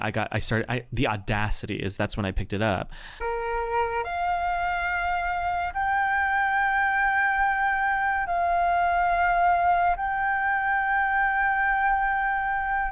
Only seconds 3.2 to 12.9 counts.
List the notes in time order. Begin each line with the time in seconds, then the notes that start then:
3.20 A#4
4.04 F5
5.74 G5
8.27 F5
9.96 G5